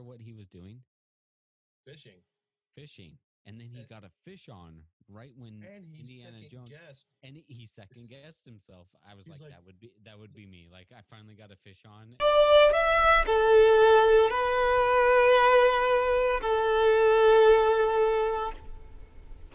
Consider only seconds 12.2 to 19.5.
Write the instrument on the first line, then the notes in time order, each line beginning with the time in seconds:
violin
12.20 D5
12.72 E5
13.26 A4
14.30 B4
16.41 A4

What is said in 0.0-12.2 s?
what he was doing? Fishing, Fishing. And then he And- got a fish on right when and he Indiana Jones guessed. and he- second guessed himself. I was like, like- that would be that would be me. Like I finally got a fish on